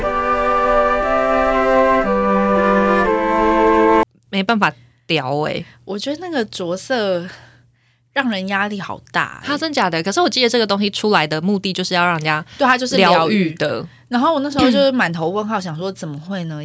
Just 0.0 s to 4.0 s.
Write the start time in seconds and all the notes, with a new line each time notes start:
0.00 B3 G4 D5
1.02 C4 E5
1.52 C5
2.03 G3 B4 D5
2.56 F4
3.04 A3 E4 A4 C5